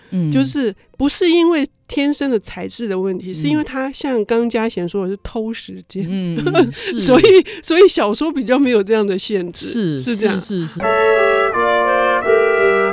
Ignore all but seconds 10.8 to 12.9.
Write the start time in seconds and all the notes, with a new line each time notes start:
10.80 A3 A4 C#5 E5
11.17 G4
11.52 A#3 F4 D5
11.84 C5
12.21 A3 G4 A#4 E5
12.58 G3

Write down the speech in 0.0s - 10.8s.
嗯，就是不是因为。天生的才智的问题，是因为他像刚嘉贤说的是偷时间，嗯，是。所以所以小说比较没有这样的限制，是是这样，是是。